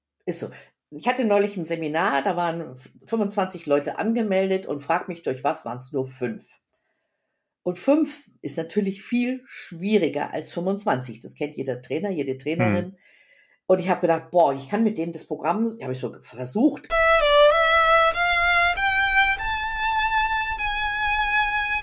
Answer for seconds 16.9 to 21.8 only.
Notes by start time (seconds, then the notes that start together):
16.90 E5
17.20 D5
17.51 E5
18.13 F5
18.76 G5
19.38 A5
20.58 G#5